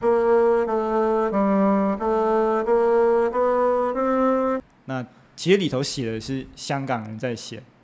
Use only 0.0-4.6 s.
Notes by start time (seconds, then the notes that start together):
0.01 A#3
0.66 A3
1.31 G3
1.99 A3
2.65 A#3
3.31 B3
3.94 C4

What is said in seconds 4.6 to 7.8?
那其实里头写的是香港人在写，